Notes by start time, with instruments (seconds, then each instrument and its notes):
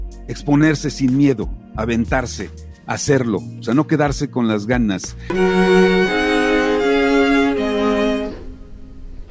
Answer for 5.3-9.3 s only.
5.30 cello F#3, viola F#4, violin A#4 F#5
6.05 cello C4, viola D#4, violin G#4
6.78 viola C#4, cello C#4, violin F5
7.55 cello G#3, viola C4, violin D#5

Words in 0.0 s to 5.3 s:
exponerse sin miedo, aventarse, hacerlo, o sea, no quedarse con las ganas.